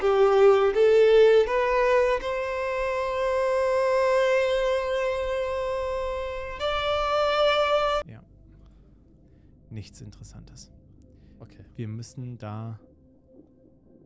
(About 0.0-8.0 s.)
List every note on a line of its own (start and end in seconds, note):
0.00 0.73 G4
0.74 1.46 A4
1.46 2.20 B4
2.21 6.59 C5
6.59 8.02 D5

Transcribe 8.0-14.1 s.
Ja. Nichts Interessantes. Okay. Wir müssen da.